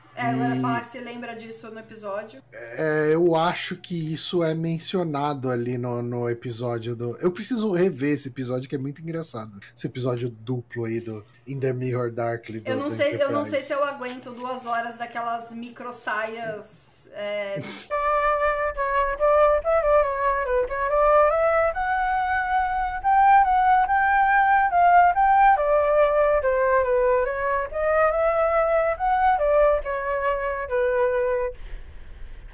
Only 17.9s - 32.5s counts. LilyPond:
\new Staff \with { instrumentName = "flute" } { \time 4/4 \tempo 4 = 141 d''2 cis''4 d''4 | e''8 d''8 cis''4 b'8 cis''8 d''4 | e''4 fis''2. | g''4 fis''4 g''2 |
f''4 g''4 d''2 | c''4 b'4 cis''4 dis''4 | e''2 fis''4 d''4 | cis''2 b'2 | }